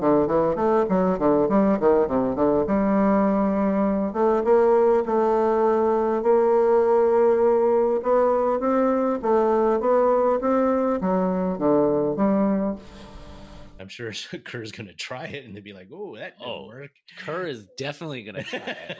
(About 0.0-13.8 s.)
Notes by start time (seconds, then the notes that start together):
0.00 D3
0.26 E3
0.55 A3
0.89 F#3
1.18 D3
1.49 G3
1.80 D#3
2.07 C3
2.35 D3
2.67 G3
4.13 A3
4.44 A#3
5.05 A3
6.22 A#3
8.03 B3
8.59 C4
9.22 A3
9.80 B3
10.40 C4
11.01 F#3
11.58 D3
12.16 G3